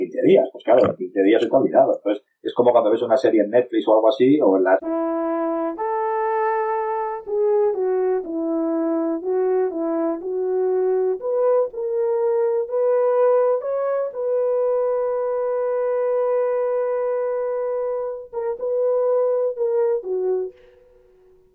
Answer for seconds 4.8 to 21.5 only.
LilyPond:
\new Staff \with { instrumentName = "horn" } { \time 4/4 \tempo 4 = 122 e'2 a'2~ | a'4 gis'4 fis'4 e'4~ | e'4 fis'4 e'4 fis'4~ | fis'4 b'4 ais'2 |
b'2 cis''4 b'4~ | b'1~ | b'2.~ b'8 ais'8 | b'2 ais'4 fis'4 | }